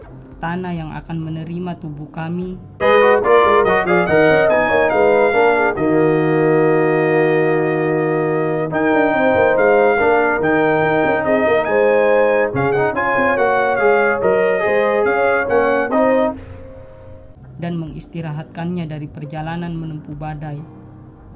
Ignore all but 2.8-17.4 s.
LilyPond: <<
  \new Staff \with { instrumentName = "trumpet" } { \time 4/4 \tempo 4 = 142 dis''4 d''4 dis''8 f''8 fis''4 | gis''4 f''2 dis''4~ | dis''1~ | dis''2 g''2 |
f''2 g''2 | dis''4 gis''2 f''8 fis''8 | gis''4 fis''4 f''4 dis''4~ | dis''4 f''4 fis''4 dis''4 | }
  \new Staff \with { instrumentName = "horn" } { \time 4/4 b'4 ais'4. d''8 dis''4~ | dis''8 cis''8 b'4 ais'8 gis'8 fis'4~ | fis'1~ | fis'2 ais'4 c''4~ |
c''4 ais'2. | gis'8 ais'8 c''2 gis'4 | cis''1 | c''4 cis''2 c''4 | }
  \new Staff \with { instrumentName = "trombone" } { \time 4/4 gis'8 fis'8 f'4 fis'8 gis'8 ais'4 | dis'2 d'4 ais4~ | ais1~ | ais2 dis'2~ |
dis'4 d'4 dis'2~ | dis'2. cis'8 dis'8 | f'4 fis'4 gis'4 ais'4 | gis'2 cis'4 dis'4 | }
  \new Staff \with { instrumentName = "tuba" } { \time 4/4 gis4 ais8 gis8 fis8 f8 dis8 cis'8 | b8 ais8 gis4 ais4 dis4~ | dis1~ | dis2 dis'8 d'8 c'8 ais8 |
gis4 ais4 dis4 dis'8 cis'8 | c'8 ais8 gis2 cis4 | cis'8 c'8 ais4 gis4 fis4 | gis4 cis'4 ais4 c'4 | }
>>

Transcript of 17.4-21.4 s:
dan mengistirahatkannya dari perjalanan menempuh badai.